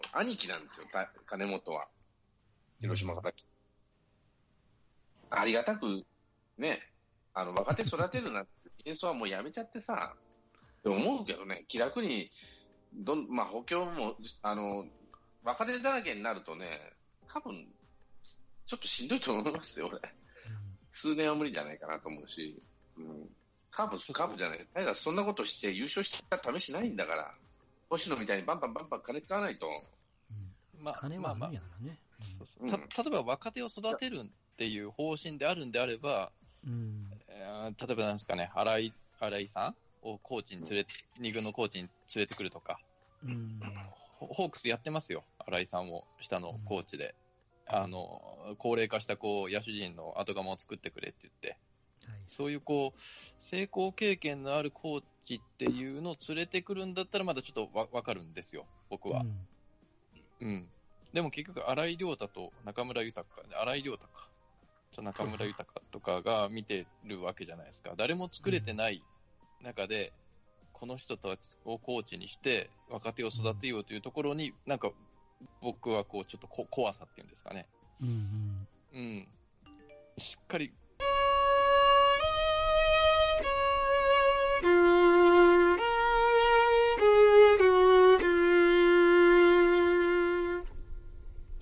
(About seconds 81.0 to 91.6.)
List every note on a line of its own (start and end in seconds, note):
81.00 82.19 C#5
82.19 83.39 D#5
83.43 84.62 C#5
84.62 85.77 F4
85.77 86.97 A#4
86.99 87.59 G#4
87.59 88.19 F#4
88.21 90.61 F4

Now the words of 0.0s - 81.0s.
兄貴なんですよ、た金本は。広島から。ありがたく、ね、あの、若手育てるなって、演奏はもうやめちゃってさ、って思うけどね、気楽に、どん、まあ補強も、あの、若手だらけになるとね、多分、ちょっとしんどいと思いますよ、俺。数年は無理じゃないかなと思うし、うん、カープ、カープじゃない、タイガースそんなことして優勝した試しないんだから、星野みたいにバンバンバンバン金使わないと、ま金はあるんやからね。そうそう。た例えば若手を育てるっていう方針であるんであれば、うん。えー例えばなんですかね、新井、新井さをコーチに連れて、2軍のコーチに連れてくるとか、うん。ホホークスやってますよ、新井さんを下のコーチで。あの、高齢化したこう野手陣の後釜を作ってくれって言って、はい。そういうこう、成功経験のあるコーチっていうのを連れてくるんだったらまだちょっとわわかるんですよ、僕は。うんうん。でも結局、荒井亮太と中村豊か、荒井亮太か。と中村豊とかが見てるわけじゃないですか。誰も作れてない中で、この人たちをコーチにして、若手を育てようというところに、なんか、僕はこう、ちょっとこ怖さっていうんですかね。うんうん。しっかり